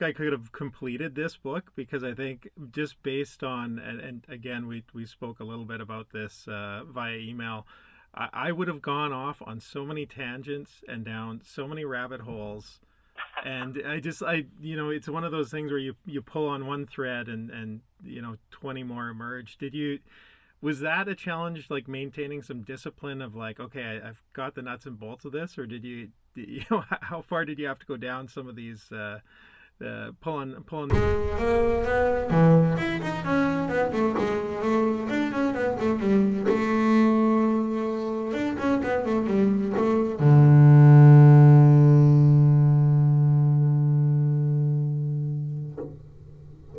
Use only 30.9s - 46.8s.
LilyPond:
\new Staff \with { instrumentName = "double bass" } { \time 4/4 \tempo 4 = 129 gis4 ais4 b4 e4 | e'8 dis'8 cis'4 b8 a8 gis4 | a4 d'8 cis'8 b8 a8 g4 | a1 |
d'8 cis'8 b8 a8 g4 a4 | d1~ | d1~ | d1 | }